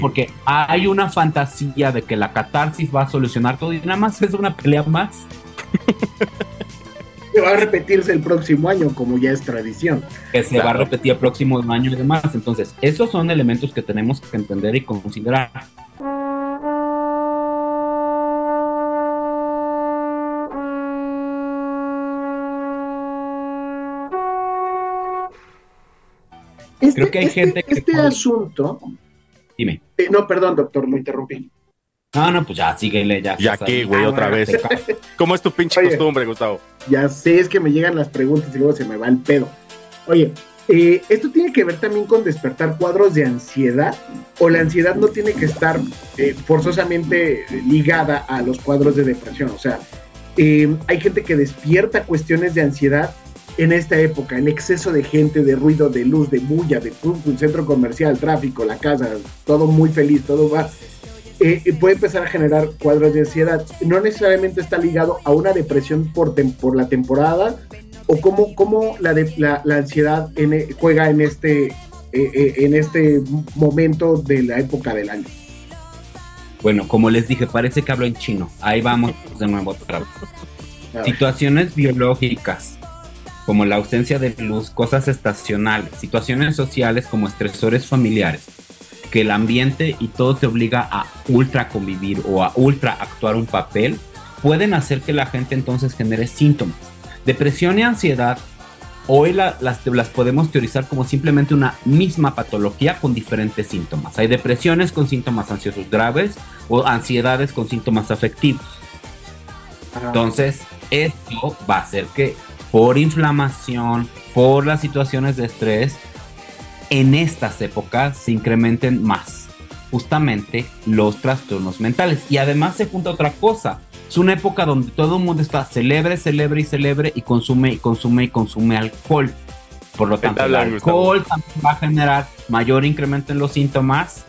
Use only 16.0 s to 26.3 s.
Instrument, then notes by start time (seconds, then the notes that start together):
trombone
16.00 C#4
16.60 D4
20.52 C#4
24.11 F#4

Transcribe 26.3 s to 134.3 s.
Este, Creo que hay este- gente que Este puede- asunto. Dime. eh, no, perdón, doctor, lo interrumpí. Ah, no, pues ya, síguele, ya. Ya que, güey, Ah, otra vez. ¿Cómo es tu pinche Oye. costumbre, Gustavo? Ya sé, es que me llegan las preguntas y luego se me va el pedo. Oye, eh, ¿esto tiene que ver también con despertar cuadros de ansiedad? ¿O la ansiedad no tiene que estar eh, forzosamente ligada a los cuadros de depresión? O sea, eh, hay gente que despierta cuestiones de ansiedad en esta época, el exceso de gente, de ruido, de luz, de bulla, de un centro comercial, tráfico, la casa, todo muy feliz, todo va. eh, puede empezar a generar cuadros de ansiedad. No necesariamente está ligado a una depresión por la temporada o cómo, cómo la, de- la, la ansiedad en juega en este, eh, eh, en este momento de la época del año. Bueno, como les dije, parece que hablo en chino. Ahí vamos de nuevo otra vez. Situaciones biológicas, como la ausencia de luz, cosas estacionales, situaciones sociales como estresores familiares, que el ambiente y todo te obliga a ultra convivir o a ultra actuar un papel, pueden hacer que la gente entonces genere síntomas. Depresión y ansiedad, hoy la- las, las podemos teorizar como simplemente una misma patología con diferentes síntomas. Hay depresiones con síntomas ansiosos graves o ansiedades con síntomas afectivos. Entonces, esto va a hacer que por inflamación, por las situaciones de estrés, en estas épocas se incrementen más justamente los trastornos mentales. Y además se junta otra cosa. Es una época donde todo el mundo está celebre, celebre y celebre y consume y consume y consume alcohol. Por lo ¿Qué tanto, el alcohol también va a generar mayor incremento en los síntomas